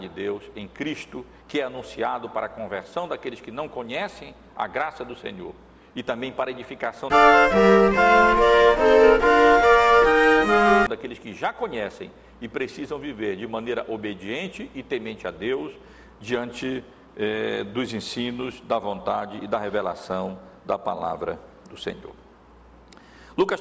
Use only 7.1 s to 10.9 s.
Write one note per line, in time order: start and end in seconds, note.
7.10 7.50 D4
7.10 7.48 A4
7.10 7.32 D5
7.10 7.49 F5
7.32 7.53 C5
7.49 7.93 G3
7.49 7.96 G4
7.49 7.91 A#4
7.49 7.91 E5
7.91 8.38 A3
7.91 8.76 F4
7.91 8.33 C5
7.91 8.37 F5
8.36 8.77 A#3
8.36 8.78 A#4
8.36 8.79 D5
8.76 9.19 C4
8.76 9.18 D#4
8.76 9.20 A4
8.76 9.00 C5
9.00 9.20 A#4
9.20 9.60 D4
9.20 9.61 F4
9.20 9.62 A#4
9.20 10.03 F5
9.60 10.02 A#3
9.60 10.44 A#4
9.60 10.04 D5
10.03 10.43 D#4
10.03 10.87 D#5
10.03 10.45 G5
10.43 10.85 G#3
10.43 10.65 G#4
10.43 10.87 F5
10.65 10.86 G4